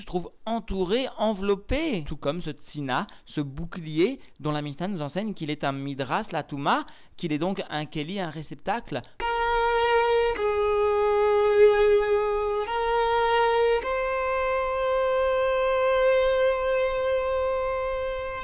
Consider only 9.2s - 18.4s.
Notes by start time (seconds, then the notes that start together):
9.20 A#4
10.36 G#4
12.66 A#4
13.83 C5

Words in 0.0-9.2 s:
se trouve entouré, enveloppé, tout comme ce tsina, ce bouclier dont la Mishnah nous enseigne qu'il est un midras, la touma, qu'il est donc un keli, un réceptacle